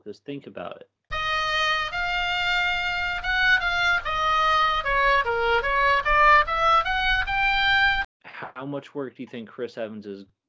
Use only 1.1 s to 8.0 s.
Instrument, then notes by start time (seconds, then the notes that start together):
oboe
1.11 D#5
1.91 F5
3.22 F#5
3.59 F5
4.04 D#5
4.84 C#5
5.24 A#4
5.62 C#5
6.04 D5
6.46 E5
6.84 F#5
7.26 G5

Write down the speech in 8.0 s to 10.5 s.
how much work do you think Chris Evans is